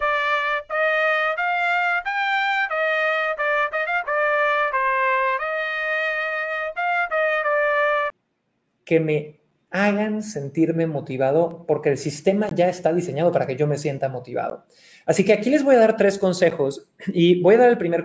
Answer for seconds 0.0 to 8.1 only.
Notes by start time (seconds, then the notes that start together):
0.00 D5
0.69 D#5
1.36 F5
2.04 G5
2.69 D#5
3.37 D5
3.72 D#5
3.86 F5
4.06 D5
4.72 C5
5.38 D#5
6.75 F5
7.10 D#5
7.43 D5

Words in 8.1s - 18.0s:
que me hagan sentirme motivado porque el sistema ya está diseñado para que yo me sienta motivado. Así que aquí les voy a dar tres consejos y voy a dar el primer